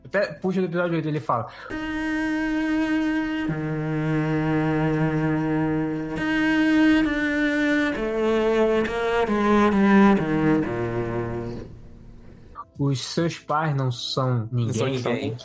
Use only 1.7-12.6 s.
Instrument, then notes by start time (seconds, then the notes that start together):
cello
1.70 D#4
3.48 D#3
6.17 D#4
7.04 D4
7.95 A3
8.86 A#3
9.27 G#3
9.72 G3
10.18 D#3
10.65 A#2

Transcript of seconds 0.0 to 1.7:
Até puxa do episódio 8, ele fala.